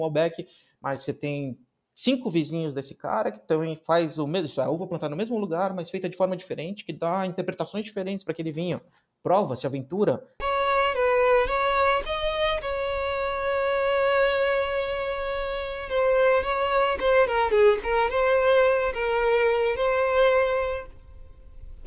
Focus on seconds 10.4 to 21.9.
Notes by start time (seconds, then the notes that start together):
10.40 C#5
10.95 B4
11.47 C#5
12.06 D#5
12.61 C#5
15.89 C5
16.43 C#5
17.00 C5
17.27 A#4
17.51 G#4
17.83 A#4
18.10 C5
18.94 A#4
19.76 C5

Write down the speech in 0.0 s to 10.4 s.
Malbec, mas você tem cinco vizinhos desse cara que também faz o mesmo, a uva plantada no mesmo lugar, mas feita de forma diferente, que dá interpretações diferentes para aquele vinho. Prova, se aventura,